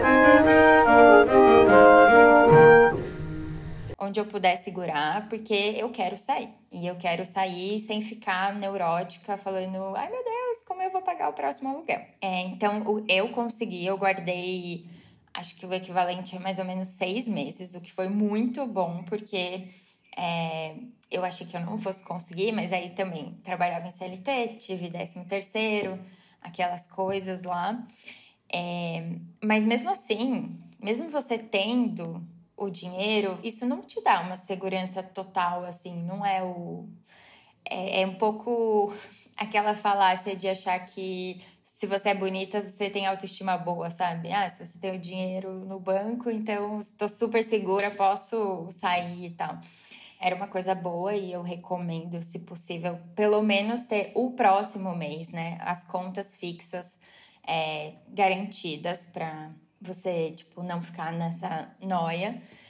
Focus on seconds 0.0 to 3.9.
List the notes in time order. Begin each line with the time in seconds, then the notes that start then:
0.00 C4 D#4 C5 G#5
0.23 D4
0.43 D#4 A#4 G5
0.84 A#3 D4 F5
1.06 G#4
1.26 C4 D#4 G4 D#5
1.45 A#3
1.66 G#3 C5 F5
2.08 A#3 D4 A#4
2.50 D#3 A#3 G5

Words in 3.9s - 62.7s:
onde eu puder segurar, porque eu quero sair. E eu quero sair sem ficar neurótica, falando, ai meu Deus, como eu vou pagar o próximo aluguel? É, então eu consegui, eu guardei, acho que o equivalente é mais ou menos seis meses, o que foi muito bom, porque é, eu achei que eu não fosse conseguir, mas aí também trabalhava em CLT, tive 13 terceiro, aquelas coisas lá. É, mas mesmo assim, mesmo você tendo o dinheiro, isso não te dá uma segurança total, assim, não é o. É, é um pouco aquela falácia de achar que se você é bonita, você tem autoestima boa, sabe? Ah, se você tem o dinheiro no banco, então estou super segura, posso sair e tal era uma coisa boa e eu recomendo, se possível, pelo menos ter o próximo mês, né? As contas fixas é, garantidas para você, tipo, não ficar nessa noia.